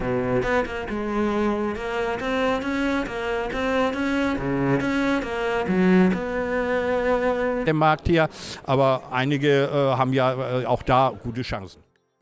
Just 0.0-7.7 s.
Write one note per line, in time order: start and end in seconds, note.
0.00 0.42 B2
0.42 0.64 B3
0.65 0.87 A#3
0.89 1.75 G#3
1.75 2.19 A#3
2.19 2.62 C4
2.62 3.06 C#4
3.06 3.50 A#3
3.53 3.93 C4
3.93 4.37 C#4
4.38 4.80 C#3
4.80 5.22 C#4
5.22 5.66 A#3
5.67 6.11 F#3
6.13 7.66 B3